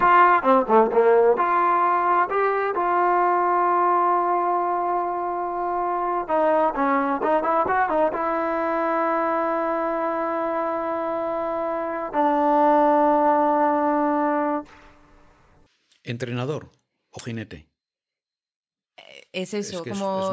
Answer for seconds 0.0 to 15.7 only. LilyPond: \new Staff \with { instrumentName = "trombone" } { \time 4/4 \tempo 4 = 131 f'4 c'8 a8 ais4 f'4~ | f'4 g'4 f'2~ | f'1~ | f'4.~ f'16 dis'4 cis'4 dis'16~ |
dis'16 e'8 fis'8 dis'8 e'2~ e'16~ | e'1~ | e'2~ e'8 d'4.~ | d'1 | }